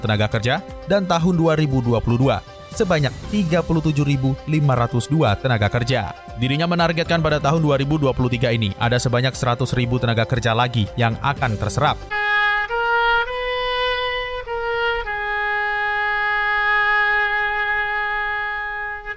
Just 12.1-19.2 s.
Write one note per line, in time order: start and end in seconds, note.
12.10 12.68 G#4
12.69 13.26 A#4
13.26 14.43 B4
14.46 15.04 A#4
15.04 19.16 G#4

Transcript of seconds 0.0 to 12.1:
tenaga kerja, dan tahun 2022 sebanyak 37.502 tenaga kerja. Dirinya menargetkan pada tahun 2023 ini ada sebanyak 100.000 tenaga kerja lagi yang akan terserap.